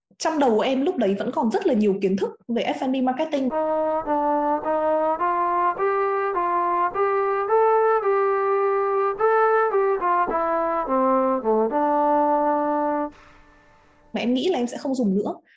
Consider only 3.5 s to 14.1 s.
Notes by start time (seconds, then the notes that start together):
3.50 D#4
4.05 D4
4.64 D#4
5.19 F4
5.78 G4
6.34 F4
6.94 G4
7.48 A4
8.02 G4
9.18 A4
9.70 G4
9.99 F4
10.30 E4
10.86 C4
11.42 A3
11.69 D4